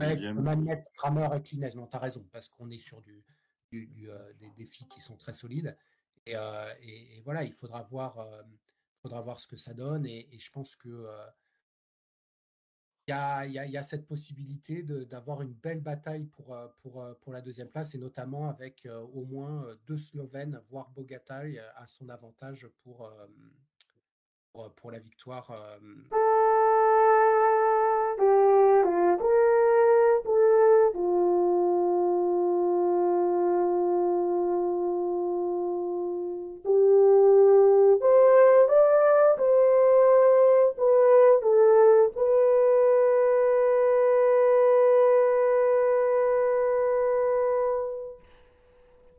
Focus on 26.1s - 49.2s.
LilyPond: \new Staff \with { instrumentName = "horn" } { \time 4/4 \tempo 4 = 87 a'2. g'4 | f'8 ais'4. a'4 f'4~ | f'1~ | f'2.~ f'16 g'8.~ |
g'4~ g'16 c''4 d''4 c''8.~ | c''4~ c''16 b'4 a'4 b'8.~ | b'1~ | b'1 | }